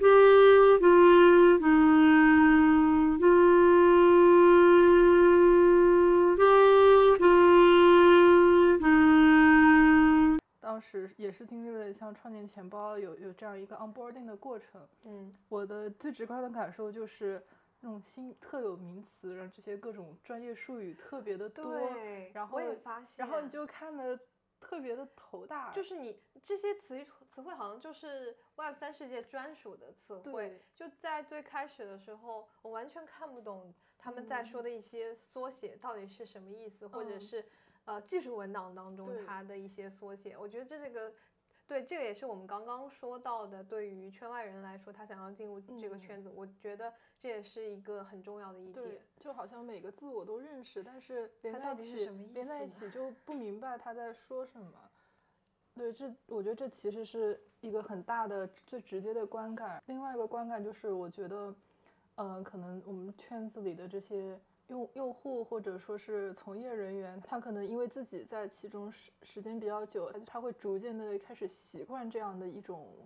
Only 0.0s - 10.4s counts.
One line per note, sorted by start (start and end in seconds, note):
0.00 0.80 G4
0.80 1.59 F4
1.59 3.19 D#4
3.19 6.37 F4
6.37 7.17 G4
7.19 8.79 F4
8.79 10.39 D#4